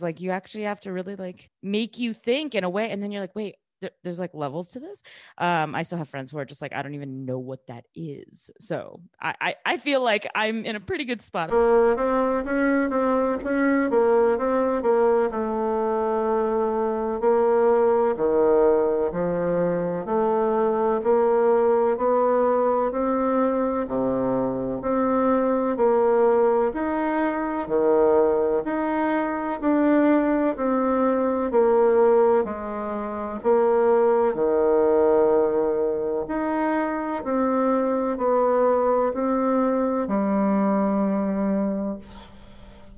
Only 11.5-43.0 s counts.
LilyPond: \new Staff \with { instrumentName = "bassoon" } { \time 4/4 \tempo 4 = 63 ais8 c'8 cis'8 c'8 cis'8 ais8 c'8 ais8 | a2 ais4 dis4 | f4 a4 ais4 b4 | c'4 c4 c'4 ais4 |
dis'4 dis4 dis'4 d'4 | c'4 ais4 gis4 ais4 | dis2 dis'4 c'4 | b4 c'4 g2 | }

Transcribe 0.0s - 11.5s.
Like you actually have to really like make you think in a way, and then you're like, wait, there, there's like levels to this. Um, I still have friends who are just like, I don't even know what that is. So I, I, I feel like I'm in a pretty good spot.